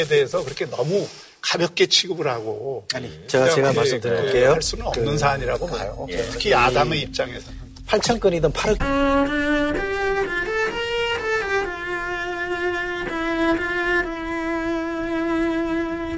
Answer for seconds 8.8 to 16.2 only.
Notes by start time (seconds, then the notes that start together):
8.80 C#4
9.26 D4
9.77 G4
10.25 F4
10.45 A4
10.70 A#4
11.18 A4
11.41 G4
11.64 F4
13.09 E4
13.57 F4
14.04 E4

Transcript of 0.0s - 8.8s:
대해서 그렇게 너무 가볍게 취급을 하고 아니 제가 제가 말씀드릴게요. 할 수는 없는 그, 사안이라고 그, 봐요. 예. 특히 야당의 입장에서는 8천 건이든 8억